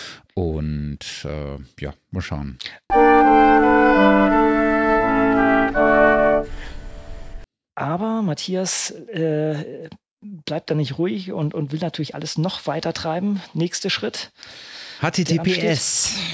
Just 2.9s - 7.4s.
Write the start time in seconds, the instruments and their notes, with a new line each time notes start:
2.90 bassoon A#3, clarinet D4, oboe D5, flute G5
3.24 bassoon A3, oboe C5
3.60 oboe B4, flute F#5
3.93 bassoon G3, flute E5
4.30 bassoon A3, oboe A4
4.98 bassoon A2, clarinet C#4
5.36 oboe G4
5.73 bassoon D3, clarinet A3, oboe F#4, flute D5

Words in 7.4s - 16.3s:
Aber Matthias äh, bleibt da nicht ruhig und, und will natürlich alles noch weiter treiben. Nächster Schritt. HTTPS.